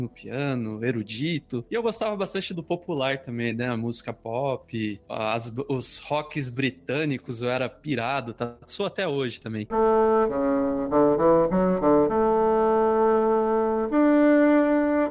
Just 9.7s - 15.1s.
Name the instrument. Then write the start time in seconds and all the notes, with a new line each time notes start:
bassoon
9.70 A3
10.28 C#3
10.89 D3
11.17 E3
11.50 F#3
11.80 D3
12.08 A3
13.91 D4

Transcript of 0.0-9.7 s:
no piano, erudito. E eu gostava bastante do popular também, né? A música pop, as, os rocks britânicos, eu era pirado, tá? Sou até hoje também.